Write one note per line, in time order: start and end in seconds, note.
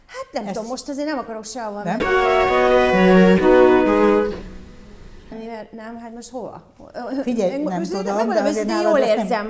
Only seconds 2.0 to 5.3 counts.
2.00 2.48 A#3
2.00 3.37 F#4
2.00 2.68 C#5
2.00 2.23 F#5
2.23 2.46 E5
2.48 2.92 B3
2.48 2.93 D#5
2.70 3.16 B4
2.92 3.37 F#3
2.92 3.38 C#5
3.16 3.38 A#4
3.37 3.85 B3
3.37 4.28 D#4
3.37 3.84 F#4
3.37 4.32 B4
3.85 4.30 G#3
3.85 4.31 G#4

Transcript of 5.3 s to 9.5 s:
menni, mert nem, hát most hova? Figyelj, most nem most tudom, nem, de azért jól érzem nem...